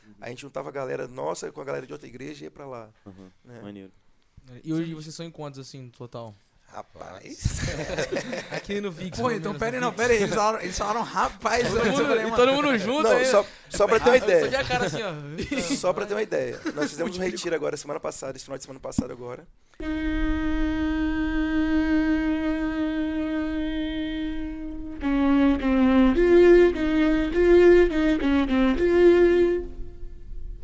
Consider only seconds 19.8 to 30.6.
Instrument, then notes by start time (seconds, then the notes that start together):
viola
19.80 D#4
25.02 C#4
25.60 C4
26.15 F4
26.73 D#4
27.33 F4
27.90 D#4
28.20 C#4
28.47 C4
28.77 F4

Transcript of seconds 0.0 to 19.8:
A gente juntava a galera nossa com a galera de outra igreja e ia pra lá. Aham, né? Maneiro. E hoje vocês são em quantos, assim, no total? Rapaz. Aqui no VIX. Pô, então pera aí, não, pera aí. Eles falaram, eles falaram rapaz. Todo mundo, falei, e todo mundo junto Não, aí. só, só pra ter uma ideia. a cara assim, ó. Só pra ter uma ideia. Nós fizemos um retiro agora, semana passada, esse final de semana passado agora.